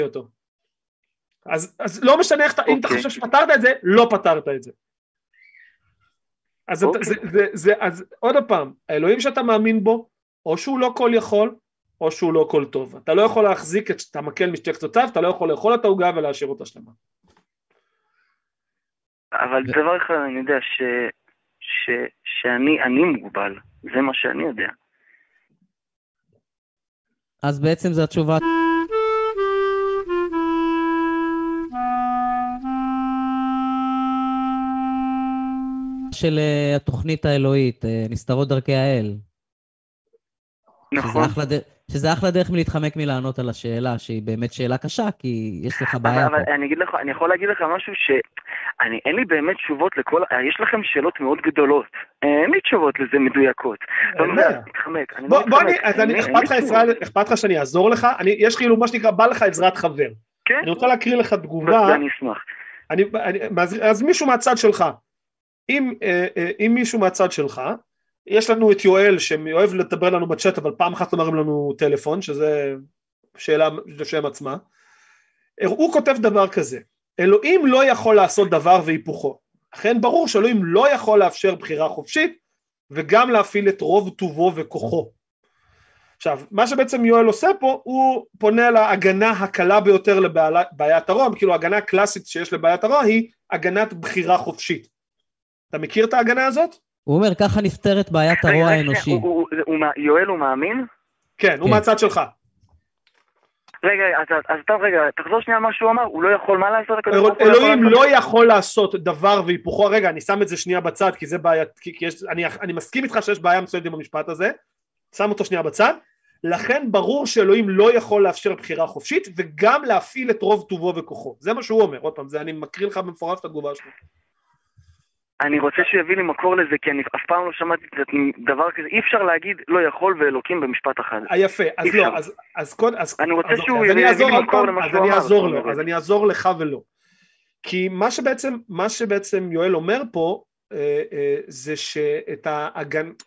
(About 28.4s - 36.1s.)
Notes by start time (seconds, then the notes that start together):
28.40 E4
28.88 A4
29.34 G4
30.05 F4
30.29 E4
31.69 B3
32.60 C4